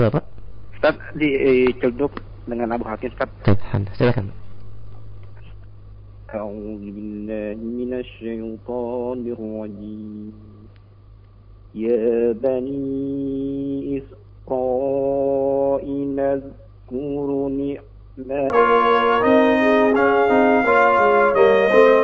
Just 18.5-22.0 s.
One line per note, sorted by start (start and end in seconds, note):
18.50 19.21 A#3
18.50 19.20 F4
18.50 19.60 A#4
18.50 19.22 C#5
19.20 19.94 C4
19.20 19.91 D#4
19.20 19.93 D#5
19.60 20.64 G#4
19.95 20.29 C#4
19.95 20.28 C#4
19.95 21.34 F5
20.28 20.64 C4
20.28 20.64 D#4
20.64 20.98 A#3
20.64 21.35 F4
20.64 21.68 C#5
20.98 21.33 G#3
21.34 21.69 G3
21.34 21.70 A#3
21.34 22.03 D#5
21.68 22.03 A3
21.68 22.03 C4
21.68 22.03 C5